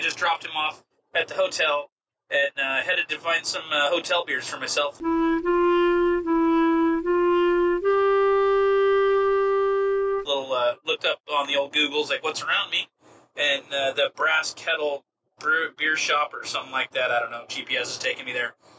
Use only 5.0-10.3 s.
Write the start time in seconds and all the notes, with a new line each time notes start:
5.00 E4
5.42 F4
6.22 E4
7.02 F4
7.81 G4